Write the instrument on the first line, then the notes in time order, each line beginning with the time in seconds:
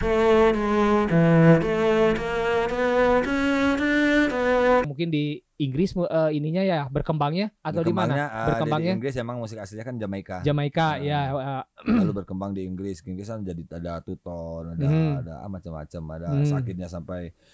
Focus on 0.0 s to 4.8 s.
cello
0.01 A3
0.54 G#3
1.10 E3
1.61 A3
2.16 A#3
2.69 B3
3.24 C#4
3.78 D4
4.30 B3